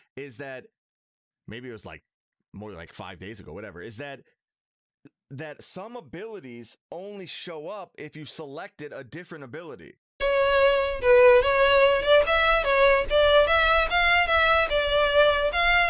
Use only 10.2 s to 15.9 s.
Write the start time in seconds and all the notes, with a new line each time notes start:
10.20 C#5
11.01 B4
11.42 C#5
12.02 D5
12.26 E5
12.64 C#5
13.09 D5
13.47 E5
13.89 F5
14.27 E5
14.69 D5
15.52 F5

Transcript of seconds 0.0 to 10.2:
is that maybe it was like more like five days ago, whatever, is that that some abilities only show up if you selected a different ability